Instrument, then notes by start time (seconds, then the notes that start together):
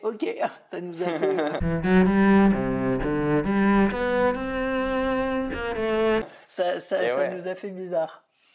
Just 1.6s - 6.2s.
cello
1.61 E3
1.83 F#3
2.06 G3
2.53 C3
3.03 D3
3.44 G3
3.91 B3
4.34 C4
5.53 A#3
5.75 A3